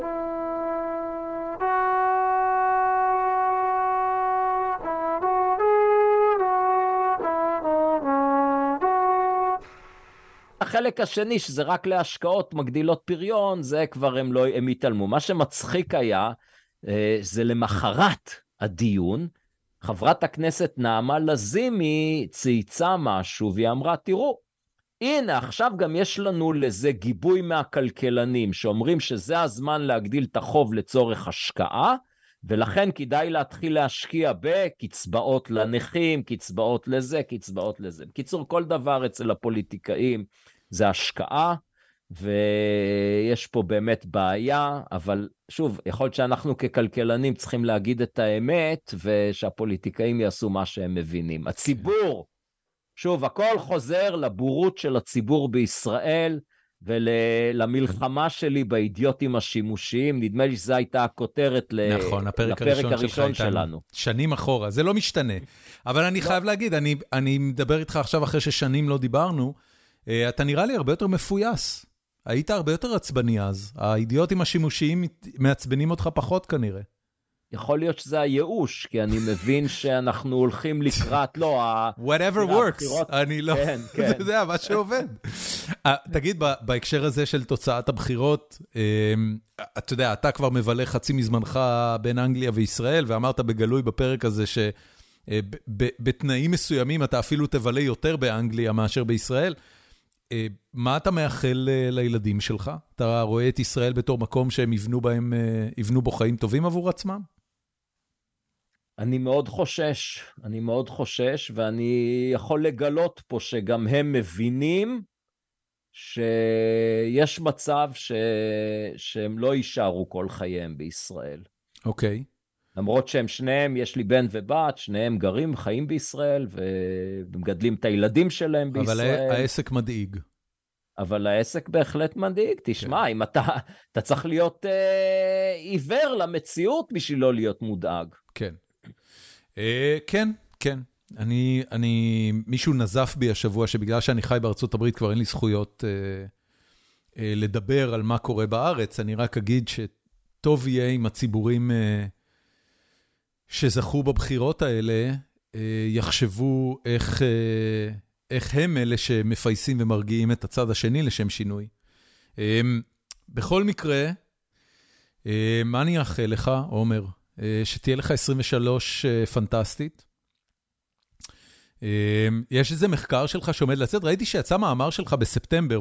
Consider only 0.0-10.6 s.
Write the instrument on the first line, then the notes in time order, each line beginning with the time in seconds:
trombone
0.00 E4
1.59 F#4
4.83 E4
5.21 F#4
5.58 G#4
6.38 F#4
7.23 E4
7.62 D#4
8.01 C#4
8.80 F#4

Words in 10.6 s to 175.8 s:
החלק השני שזה רק להשקעות מגדילות פריון, זה כבר הם לא, הם יתעלמו. מה שמצחיק היה, אה, זה למחרת הדיון, חברת הכנסת נעמה לזימי צייצה משהו והיא אמרה, תראו, הנה עכשיו גם יש לנו לזה גיבוי מהכלכלנים שאומרים שזה הזמן להגדיל את החוב לצורך השקעה, ולכן כדאי להתחיל להשקיע בקצבאות לנכים, קצבאות לזה, קצבאות לזה. בקיצור, כל דבר אצל הפוליטיקאים זה השקעה, ויש פה באמת בעיה, אבל שוב, יכול להיות שאנחנו ככלכלנים צריכים להגיד את האמת, ושהפוליטיקאים יעשו מה שהם מבינים. הציבור, שוב, הכל חוזר לבורות של הציבור בישראל, ולמלחמה שלי באידיוטים השימושיים, נדמה לי שזו הייתה הכותרת נכון, הפרק לפרק הראשון, הראשון שלנו. שנים אחורה, זה לא משתנה. אבל אני לא. חייב להגיד, אני, אני מדבר איתך עכשיו אחרי ששנים לא דיברנו, אה, אתה נראה לי הרבה יותר מפויס. היית הרבה יותר עצבני אז, האידיוטים השימושיים מעצבנים אותך פחות כנראה. יכול להיות שזה הייאוש, כי אני מבין שאנחנו הולכים לקראת, לא, whatever works, אני לא, כן, כן. אתה יודע, מה שעובד. תגיד, בהקשר הזה של תוצאת הבחירות, אתה יודע, אתה כבר מבלה חצי מזמנך בין אנגליה וישראל, ואמרת בגלוי בפרק הזה שבתנאים מסוימים אתה אפילו תבלה יותר באנגליה מאשר בישראל. מה אתה מאחל לילדים שלך? אתה רואה את ישראל בתור מקום שהם יבנו בו חיים טובים עבור עצמם? אני מאוד חושש, אני מאוד חושש, ואני יכול לגלות פה שגם הם מבינים שיש מצב ש... שהם לא יישארו כל חייהם בישראל. אוקיי. Okay. למרות שהם שניהם, יש לי בן ובת, שניהם גרים, חיים בישראל, ומגדלים את הילדים שלהם בישראל. אבל העסק מדאיג. אבל העסק בהחלט מדאיג, תשמע, כן. אם אתה, אתה צריך להיות אה, עיוור למציאות בשביל לא להיות מודאג. כן. אה, כן, כן. אני, אני, מישהו נזף בי השבוע שבגלל שאני חי בארצות הברית כבר אין לי זכויות אה, אה, לדבר על מה קורה בארץ, אני רק אגיד שטוב יהיה אם הציבורים אה, שזכו בבחירות האלה אה, יחשבו איך, אה, איך הם אלה שמפייסים ומרגיעים את הצד השני לשם שינוי. אה, בכל מקרה, אה, מה אני אאחל לך, עומר? אה, שתהיה לך 23 אה, פנטסטית. אה, יש איזה מחקר שלך שעומד לצאת, ראיתי שיצא מאמר שלך בספטמבר